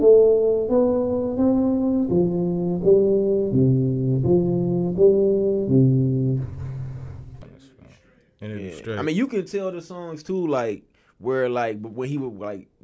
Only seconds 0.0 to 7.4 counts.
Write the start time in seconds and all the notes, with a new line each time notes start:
0.00 A3
0.69 B3
1.37 C4
2.09 F3
2.83 G3
3.52 C3
4.23 F3
4.96 G3
5.68 C3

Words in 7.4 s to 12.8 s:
and it'd be one. straight. And it was Yeah. straight. I mean, you can tell the songs too, like Where like but when he would like